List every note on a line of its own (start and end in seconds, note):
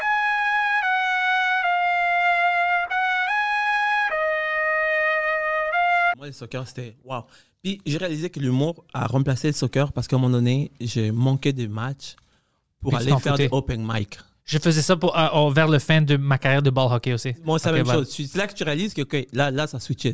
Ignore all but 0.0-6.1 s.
0.00 0.82 G#5
0.82 1.63 F#5
1.63 2.86 F5
2.90 3.27 F#5
3.27 4.09 G#5
4.10 5.72 D#5
5.72 6.13 F5